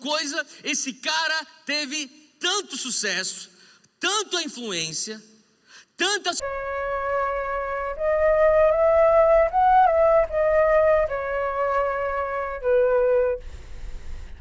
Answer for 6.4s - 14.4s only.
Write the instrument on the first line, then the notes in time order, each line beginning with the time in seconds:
flute
6.40 C#5
7.96 D#5
8.71 E5
9.50 F#5
9.86 E5
10.29 D#5
11.08 C#5
12.61 B4